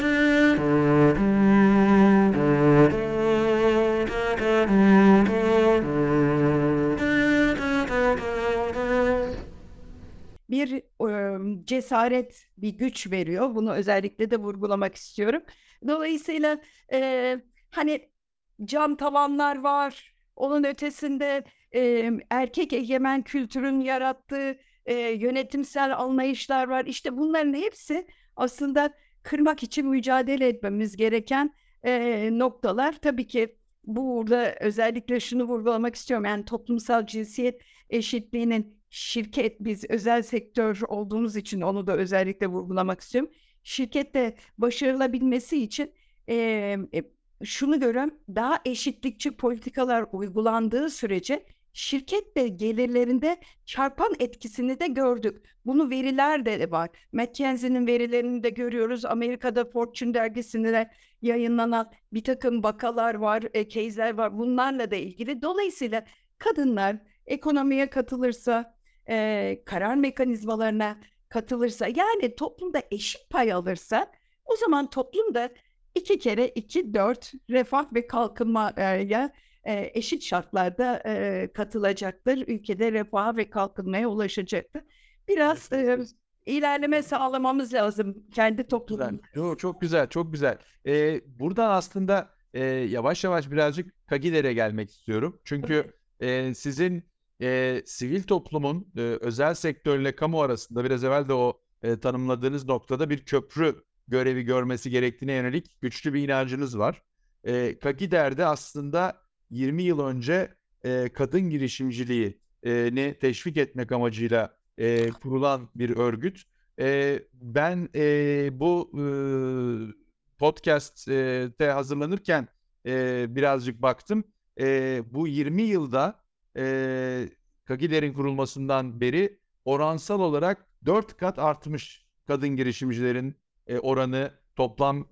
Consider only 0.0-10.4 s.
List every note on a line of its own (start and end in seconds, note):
0.00 0.57 D4
0.57 1.15 D3
1.17 2.33 G3
2.34 2.90 D3
2.90 4.07 A3
4.08 4.37 A#3
4.39 4.67 A3
4.67 5.25 G3
5.27 5.82 A3
5.82 6.97 D3
6.97 7.56 D4
7.58 7.87 C#4
7.88 8.17 B3
8.18 8.74 A#3
8.74 9.32 B3